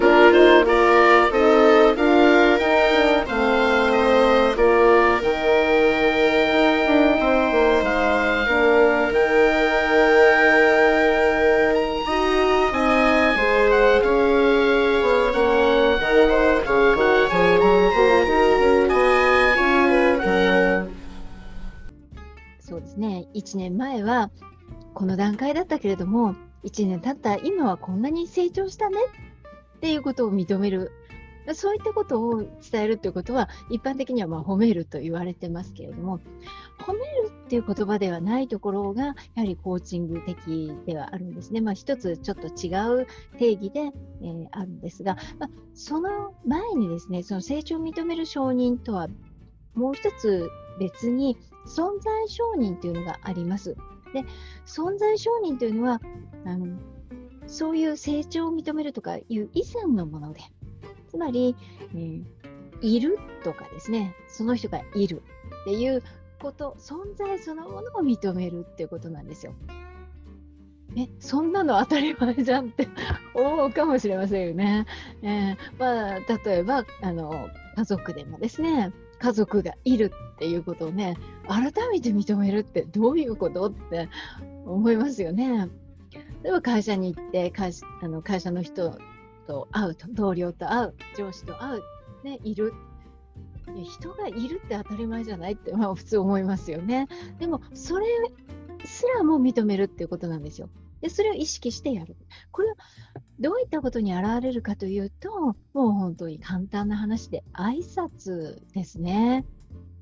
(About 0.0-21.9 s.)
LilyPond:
<<
  \new Staff \with { instrumentName = "oboe" } { \time 4/4 \tempo 4 = 92 ais'8 c''8 d''4 dis''4 f''4 | g''4 f''4 dis''4 d''4 | g''1 | f''2 g''2~ |
g''2 ais''4. gis''8~ | gis''4 fis''8 f''2 fis''8~ | fis''4. f''8 fis''8 gis''8 ais''4~ | ais''4 gis''2 fis''4 | }
  \new Staff \with { instrumentName = "viola" } { \time 4/4 f'4 ais'4 a'4 ais'4~ | ais'4 c''2 ais'4~ | ais'2. c''4~ | c''4 ais'2.~ |
ais'2~ ais'8 dis''4.~ | dis''8 c''4 cis''2~ cis''8~ | cis''8 ais'8 c''8 cis''2 c''8 | ais'4 dis''4 cis''8 b'8 ais'4 | }
  \new Staff \with { instrumentName = "horn" } { \time 4/4 d'8 dis'8 f'4 dis'4 f'4 | dis'8 d'8 c'2 f'4 | dis'1~ | dis'4 d'4 dis'2~ |
dis'2~ dis'8 fis'4 dis'8~ | dis'8 gis'2. cis'8~ | cis'8 dis'4 gis'8 fis'8 gis'4 fis'16 f'16 | fis'2 f'4 cis'4 | }
  \new Staff \with { instrumentName = "bassoon" } { \time 4/4 ais2 c'4 d'4 | dis'4 a2 ais4 | dis2 dis'8 d'8 c'8 ais8 | gis4 ais4 dis2~ |
dis2~ dis8 dis'4 c'8~ | c'8 gis4 cis'4. b8 ais8~ | ais8 dis4 cis8 dis8 f8 fis8 ais8 | dis'8 cis'8 b4 cis'4 fis4 | }
>>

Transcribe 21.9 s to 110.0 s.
そうですね1年前は この段階だったけれども1年経った今はこんなに成長したね っていうことを認めるそういったことを伝えるということは、一般的にはま褒めると言われてますけれども、褒めるっていう言葉ではないところが、やはりコーチング的ではあるんですね。まあ、一つちょっと違う定義で、えー、あるんですが、まあ、その前にですね、その成長を認める承認とは、もう一つ別に存在承認というのがあります。で、存在承認というのは、あのそういう成長を認めるとかいう以前のもので、つまり、えー、いるとかですね、その人がいるっていうこと、存在そのものを認めるっていうことなんですよ。え、そんなの当たり前じゃんって思うかもしれませんよね。えー、まあ、例えば、あの、家族でもですね、家族がいるっていうことをね、改めて認めるってどういうことって思いますよね。例えば会社に行って会あの会社の人と会うと、同僚と会う、上司と会う、ね、いる。い人がいるって当たり前じゃないって、まあ、普通思いますよね。でも、それすらも認めるっていうことなんですよ。で、それを意識してやる。これはどういったことに現れるかというと、もう本当に簡単な話で、挨拶ですね。